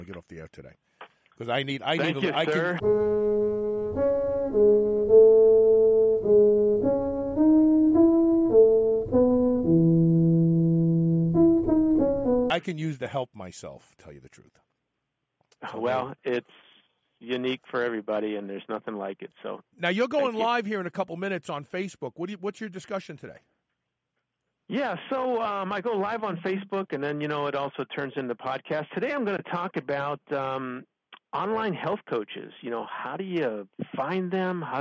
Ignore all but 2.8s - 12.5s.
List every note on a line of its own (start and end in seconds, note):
2.81 3.95 G#3
3.95 4.52 C#4
4.52 5.08 G#3
5.08 6.22 A3
6.23 6.80 G#3
6.83 7.36 C#4
7.36 7.93 D#4
7.94 8.49 E4
8.49 9.06 A3
9.11 9.64 B3
9.64 11.34 E3
11.34 11.63 E4
11.67 11.95 D#4
11.98 12.24 C#4
12.24 12.50 B3